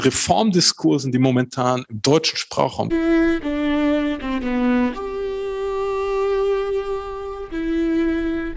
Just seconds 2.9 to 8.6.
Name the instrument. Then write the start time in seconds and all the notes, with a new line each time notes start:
viola
2.90 E4
3.42 D4
4.21 C4
4.41 B3
4.94 G4
7.51 E4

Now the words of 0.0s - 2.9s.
Reformdiskursen, die momentan im deutschen Sprachraum